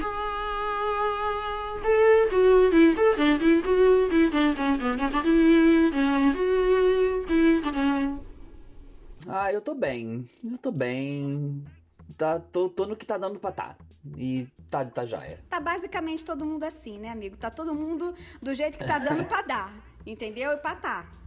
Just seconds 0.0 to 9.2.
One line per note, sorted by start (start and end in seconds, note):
0.00 1.82 G#4
1.83 2.29 A4
2.31 2.71 F#4
2.71 2.94 E4
2.96 3.17 A4
3.17 3.39 D4
3.40 3.62 E4
3.64 4.09 F#4
4.11 4.32 E4
4.32 4.54 D4
4.56 4.79 C#4
4.80 4.98 B3
4.98 5.10 C#4
5.12 5.23 D4
5.23 5.92 E4
5.92 6.33 C#4
6.33 7.24 F#4
7.29 7.63 E4
7.63 7.72 D4
7.72 8.18 C#4